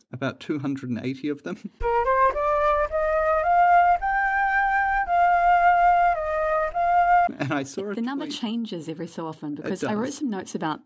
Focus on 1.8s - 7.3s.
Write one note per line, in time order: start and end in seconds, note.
1.81 2.05 A#4
2.05 2.32 C5
2.33 2.88 D5
2.90 3.43 D#5
3.43 3.97 F5
4.00 5.06 G5
5.06 6.15 F5
6.15 6.69 D#5
6.73 7.27 F5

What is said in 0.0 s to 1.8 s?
about 280 of them.